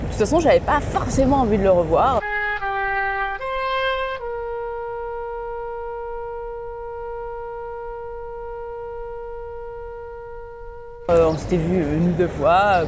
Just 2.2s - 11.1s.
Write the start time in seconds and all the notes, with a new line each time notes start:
2.20 G#4
2.60 G4
3.39 C5
4.19 A#4